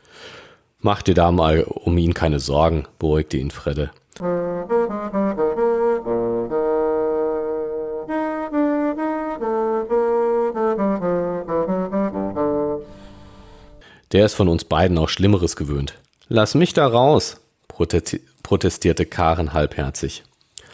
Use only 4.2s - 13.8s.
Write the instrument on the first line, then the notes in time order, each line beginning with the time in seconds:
bassoon
4.20 F3
4.68 A#3
4.87 G#3
5.12 G3
5.36 D#3
5.55 A#3
6.04 A#2
6.48 D#3
8.07 D#4
8.51 D4
8.96 D#4
9.39 A3
9.88 A#3
10.53 A3
10.77 G3
10.99 F3
11.47 E3
11.66 F#3
11.91 G3
12.11 G2
12.34 D3